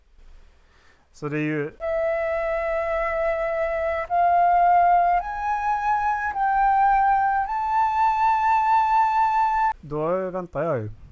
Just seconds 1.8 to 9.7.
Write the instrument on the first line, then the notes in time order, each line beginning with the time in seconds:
flute
1.80 E5
4.08 F5
5.20 G#5
6.33 G5
7.46 A5